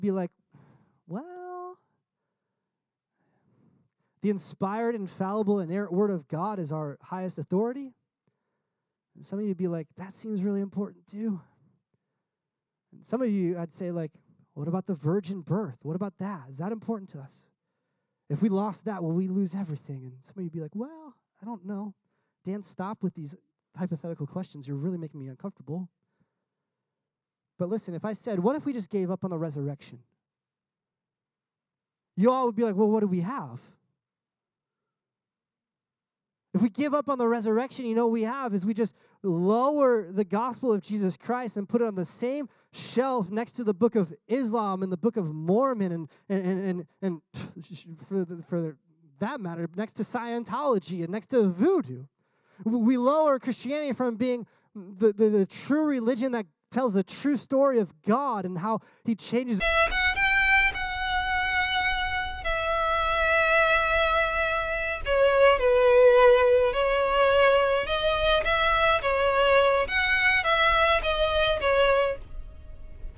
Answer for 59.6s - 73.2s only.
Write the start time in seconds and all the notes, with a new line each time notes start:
59.60 E5
59.91 F#5
60.15 G5
60.74 F#5
62.43 E5
65.05 C#5
65.58 B4
66.73 C#5
67.86 D#5
68.44 E5
69.01 C#5
69.87 F#5
70.44 E5
71.02 D#5
71.60 C#5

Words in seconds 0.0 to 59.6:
would be like, well, the inspired, infallible, inerrant word of God is our highest authority. And some of you would be like, that seems really important too. And some of you, I'd say, like, what about the virgin birth? What about that? Is that important to us? If we lost that, will we lose everything? And some of you would be like, well, I don't know. Dan, stop with these hypothetical questions. You're really making me uncomfortable. But listen, if I said, what if we just gave up on the resurrection? You all would be like, well, what do we have? If we give up on the resurrection, you know we have is we just lower the gospel of Jesus Christ and put it on the same shelf next to the book of Islam and the book of Mormon and, and, and, and, for, for that matter, next to Scientology and next to voodoo. We lower Christianity from being the, the, the true religion that tells the true story of God and how He changes